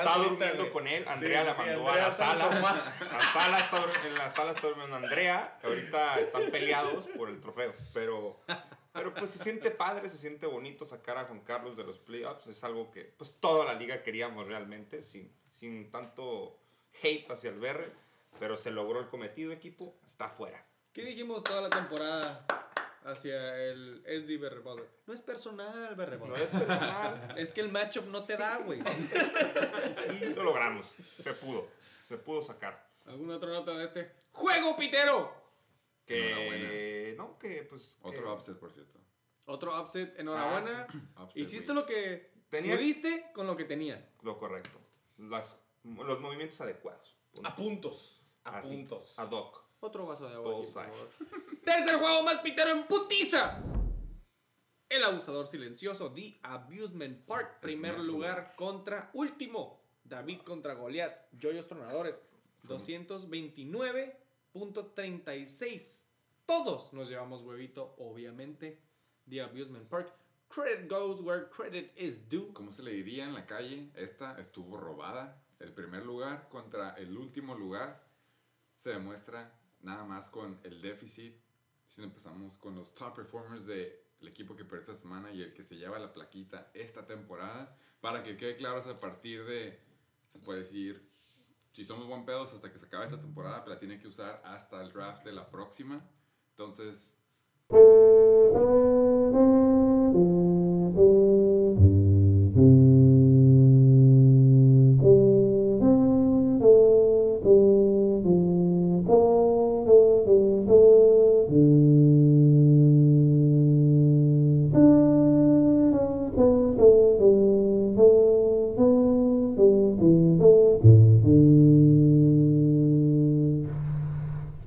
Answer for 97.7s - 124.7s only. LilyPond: \new Staff \with { instrumentName = "tuba" } { \time 4/4 \tempo 4 = 74 a4 b4 c'4 f4 | g4 g,4 c2~ | c4 g4 c'4 a4 | g4 f4 ais4 a8 g8 |
a4 d2.~ | d4 d'4. cis'8 b8 a8 | g4 a4 b4 g8 e8 | a8 a,8 d2. | }